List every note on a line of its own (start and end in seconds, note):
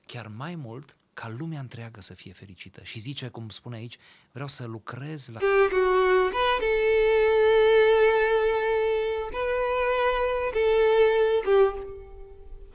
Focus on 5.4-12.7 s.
5.40 5.70 G4
5.71 6.31 F#4
6.32 6.60 B4
6.60 9.30 A4
9.32 10.52 B4
10.53 11.43 A4
11.45 11.75 G4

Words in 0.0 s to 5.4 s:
chiar mai mult ca lumea întreagă să fie fericită. Și zice, cum spune aici, vreau să lucrez la